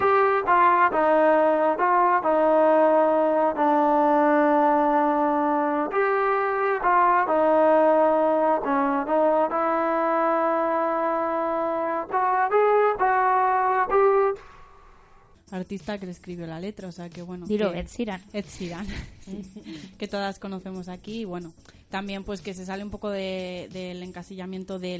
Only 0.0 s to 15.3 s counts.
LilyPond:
\new Staff \with { instrumentName = "trombone" } { \time 4/4 \tempo 4 = 134 g'4 f'4 dis'2 | f'4 dis'2. | d'1~ | d'4~ d'16 g'2 f'8.~ |
f'16 dis'2. cis'8.~ | cis'16 dis'4 e'2~ e'8.~ | e'2. fis'4 | gis'4 fis'2 g'4 | }